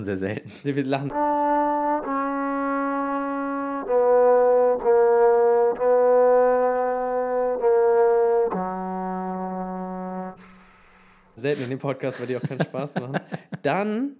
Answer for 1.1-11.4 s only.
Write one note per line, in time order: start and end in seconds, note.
1.10 2.02 D4
2.04 3.86 C#4
3.86 4.78 B3
4.83 5.75 A#3
5.76 7.59 B3
7.59 8.51 A#3
8.52 10.37 F#3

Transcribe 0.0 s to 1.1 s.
sehr selten. Wir lachen